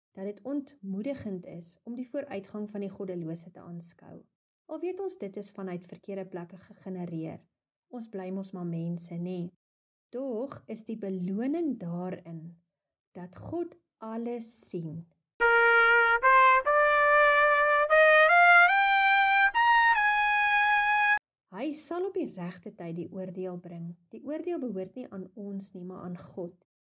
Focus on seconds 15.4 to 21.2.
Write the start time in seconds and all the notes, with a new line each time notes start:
15.40 A#4
16.22 C5
16.65 D5
17.89 D#5
18.29 F5
18.68 G5
19.53 A#5
19.94 G#5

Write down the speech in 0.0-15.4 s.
dat dit ontmoedigend is om die vooruitgang van die goddelose te aanskou. Al weet ons dit is vanuit verkeerde plekke gegenereer. Ons bly mos maar mense, nê. Tog is die beloning daarin dat God alles sien.